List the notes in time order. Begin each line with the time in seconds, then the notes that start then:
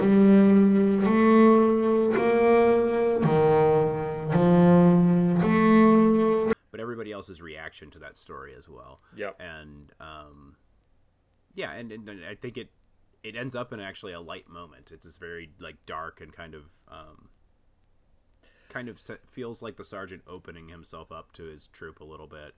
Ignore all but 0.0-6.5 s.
0.00 G3
1.06 A3
2.17 A#3
3.23 D#3
4.32 F3
5.42 A3